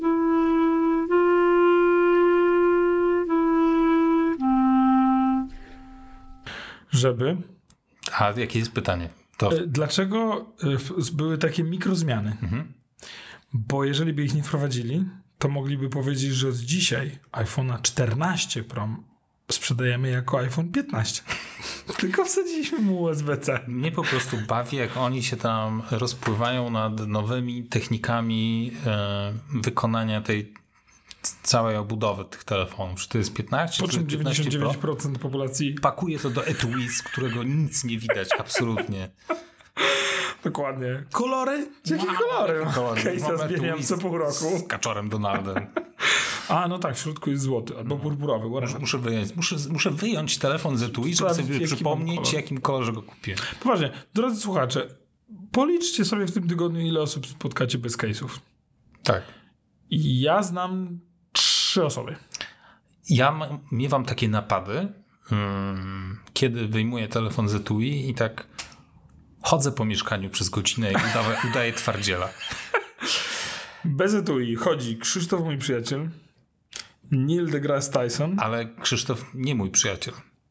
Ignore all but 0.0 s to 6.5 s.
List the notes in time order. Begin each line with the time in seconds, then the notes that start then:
0.00 E4
1.08 F4
3.26 E4
4.37 C4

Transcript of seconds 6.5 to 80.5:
Żeby... A jakie jest pytanie? To... E, dlaczego e, były takie mikrozmiany? Mhm. Bo jeżeli by ich nie wprowadzili, to mogliby powiedzieć, że od dzisiaj iPhone'a 14 Pro sprzedajemy jako iPhone 15. Tylko wsadziliśmy mu USB-C. Mnie po prostu bawi, jak oni się tam rozpływają nad nowymi technikami e, wykonania tej całej obudowy tych telefonów. Czy to jest 15 po czym 99% Pro? populacji pakuje to do etui, z którego nic nie widać absolutnie. Dokładnie. Kolory? Jakie wow, kolory? Case'a zmieniam co pół roku. Z kaczorem Donaldem. A, no tak, w środku jest złoty albo no. purpurowy. Muszę, muszę, wyjąć, muszę, muszę wyjąć telefon z etui, żeby sobie przypomnieć, jakim kolorze go kupiłem. Poważnie, drodzy słuchacze, policzcie sobie w tym tygodniu, ile osób spotkacie bez case'ów. Tak. I ja znam trzy osoby. Ja miewam takie napady, hmm, kiedy wyjmuję telefon z etui i tak chodzę po mieszkaniu przez godzinę i udaję, udaję twardziela. Bez etui chodzi Krzysztof, mój przyjaciel, Neil deGrasse Tyson. Ale Krzysztof nie mój przyjaciel.